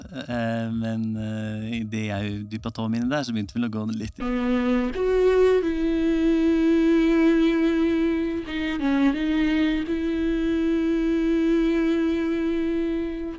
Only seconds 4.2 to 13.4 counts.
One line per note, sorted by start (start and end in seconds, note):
4.20 4.91 B3
4.94 5.62 F#4
5.62 8.44 E4
8.46 8.79 D#4
8.79 9.13 C#4
9.13 9.84 D#4
9.87 13.39 E4